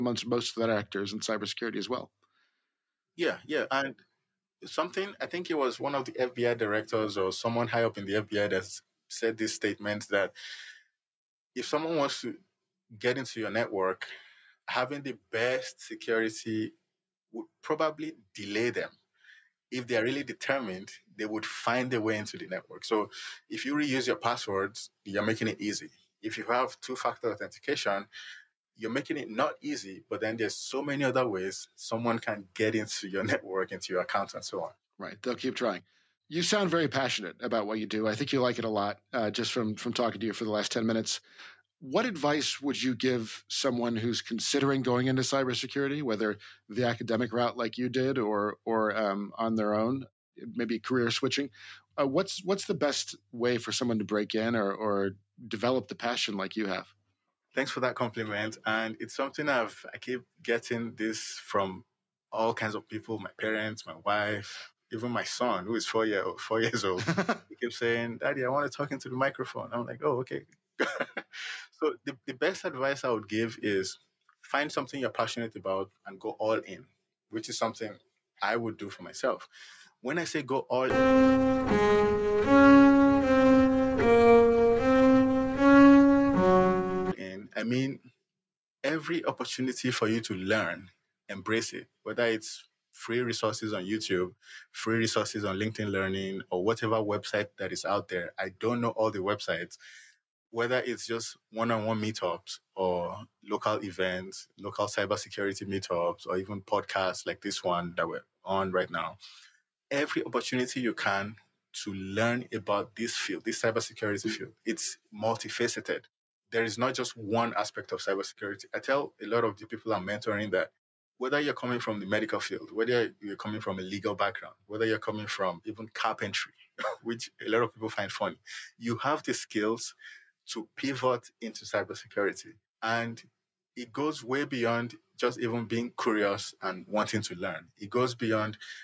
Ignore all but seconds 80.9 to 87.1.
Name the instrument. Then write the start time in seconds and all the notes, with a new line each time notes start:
double bass
80.90 C4
81.69 G#3
82.44 C#4
83.21 C4
84.01 A#3
84.79 C4
85.56 C#4
86.34 F#3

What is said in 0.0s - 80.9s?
amongst most of the actors in cybersecurity as well. Yeah, yeah, and something I think it was one of the FBI directors or someone high up in the FBI that said this statement that if someone wants to get into your network having the best security would probably delay them. If they are really determined, they would find a way into the network. So if you reuse your passwords, you're making it easy. If you have two factor authentication, you're making it not easy, but then there's so many other ways someone can get into your network, into your account, and so on. Right. They'll keep trying. You sound very passionate about what you do. I think you like it a lot, uh, just from from talking to you for the last ten minutes. What advice would you give someone who's considering going into cybersecurity, whether the academic route like you did, or or um, on their own, maybe career switching? Uh, what's what's the best way for someone to break in or, or develop the passion like you have? Thanks for that compliment. And it's something I've, I keep getting this from all kinds of people, my parents, my wife, even my son, who is four, year, four years old. he keeps saying, Daddy, I want to talk into the microphone. I'm like, oh, okay. so the, the best advice I would give is find something you're passionate about and go all in, which is something I would do for myself. When I say go all